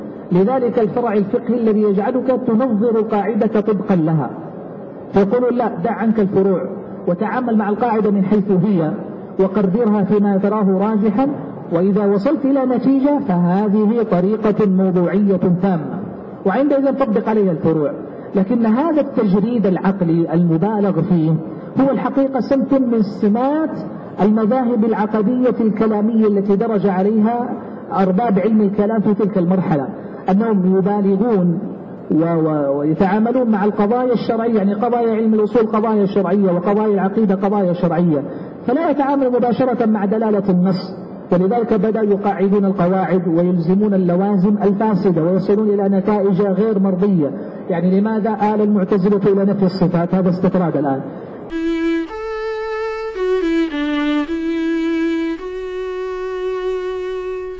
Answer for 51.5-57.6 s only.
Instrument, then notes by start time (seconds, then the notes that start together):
viola
51.50 E4
52.09 A4
53.15 F#4
53.41 E4
53.71 D4
54.27 E4
55.38 F#4